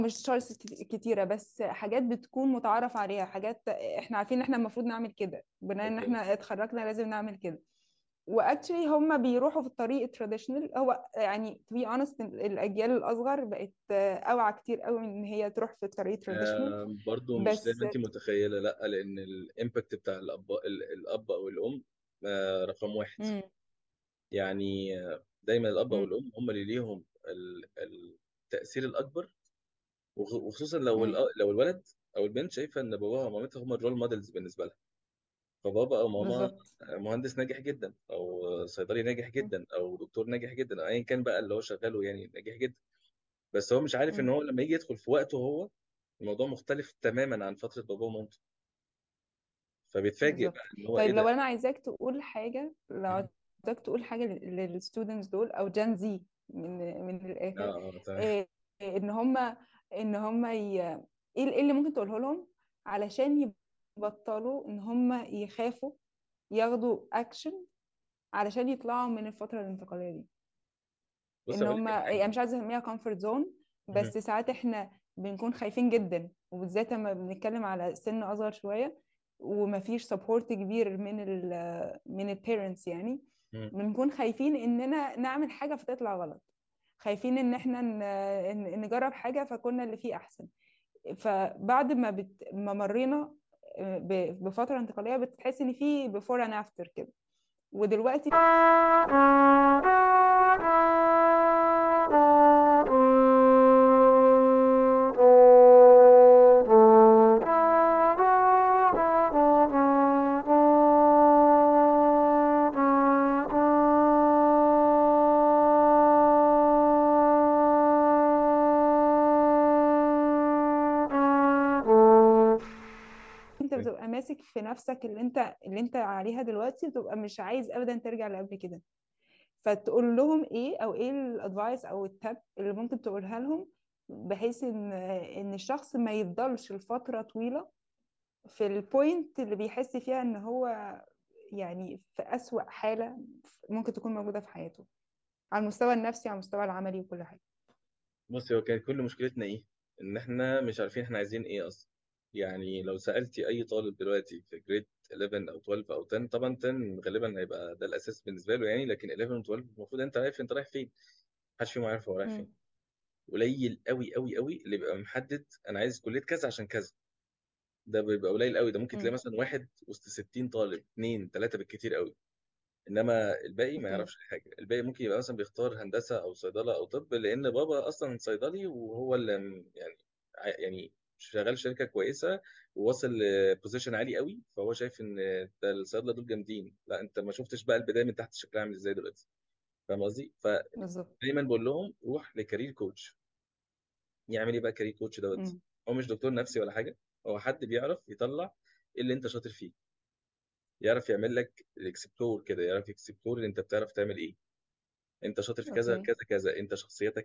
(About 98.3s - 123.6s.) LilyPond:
\new Staff \with { instrumentName = "trombone" } { \time 4/4 \tempo 4 = 79 e'4 cis'4 fis'4 e'4~ | e'4 d'4 c'2~ | c'4 b2 a4 | e'4 fis'4 e'8 d'8 cis'4 |
d'2. cis'4 | d'1~ | d'1~ | d'2 cis'4 a4 | }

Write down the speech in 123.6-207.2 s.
أنت بتبقى ماسك في نفسك اللي أنت اللي أنت عليها دلوقتي بتبقى مش عايز ابدا ترجع لقبل كده. فتقول لهم إيه أو إيه الادفايس أو التاب اللي ممكن تقولها لهم بحيث إن إن الشخص ما يفضلش لفترة طويلة في ال point اللي بيحس فيها إن هو يعني في أسوأ حالة ممكن تكون موجودة في حياته على المستوى النفسي على المستوى العملي وكل حاجة. بص هو كانت كل مشكلتنا إيه؟ إن إحنا مش عارفين إحنا عايزين إيه أصلا. يعني لو سألتي أي طالب دلوقتي في grade 11 أو 12 أو 10 طبعا 10 غالبا هيبقى ده الأساس بالنسبة له يعني لكن 11 و 12 المفروض أنت عارف أنت رايح فين؟ محدش فيهم عارف هو رايح فين. قليل قوي قوي قوي اللي بيبقى محدد أنا عايز كلية كذا عشان كذا. ده بيبقى قليل قوي. ده ممكن تلاقي. مثلا واحد وسط 60 طالب اثنين ثلاثة بالكتير قوي. إنما الباقي ما يعرفش حاجة. الباقي ممكن يبقى مثلا بيختار هندسة أو صيدلة أو طب لأن بابا أصلا صيدلي وهو اللي يعني يعني شغال شركة كويسة وواصل لبوزيشن عالي قوي فهو شايف إن ده الصيادلة دول جامدين. لا أنت ما شفتش بقى البداية من تحت شكلها عامل إزاي دلوقتي. فاهم قصدي؟ بالظبط. فدايما بقول لهم روح لكارير كوتش يعمل إيه بقى career coach دوت. هو مش دكتور نفسي ولا حاجة. هو حد بيعرف يطلع اللي انت شاطر فيه. يعرف يعمل لك ال explore كده يعرف ي explore اللي انت بتعرف تعمل إيه. انت شاطر في كذا okay. كذا كذا. انت شخصيتك